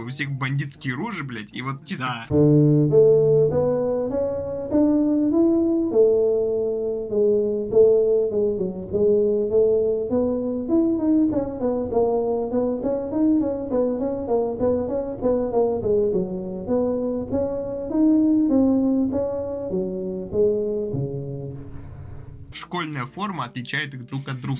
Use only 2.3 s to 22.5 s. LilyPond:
\new Staff \with { instrumentName = "tuba" } { \time 4/4 \tempo 4 = 100 d4 a4 b4 cis'4 | d'4 e'4 a2 | gis4 a4 gis8 fis8 gis4 | a4 b4 e'8 dis'8 cis'8 b8 |
ais4 b8 cis'8 dis'8 cis'8 b8 cis'8 | ais8 b8 cis'8 b8 ais8 gis8 fis4 | b4 cis'4 dis'4 c'4 | cis'4 fis4 gis4 cis4 | }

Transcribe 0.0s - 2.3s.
У всех бандитские рожи, блядь, и вот чисто Да.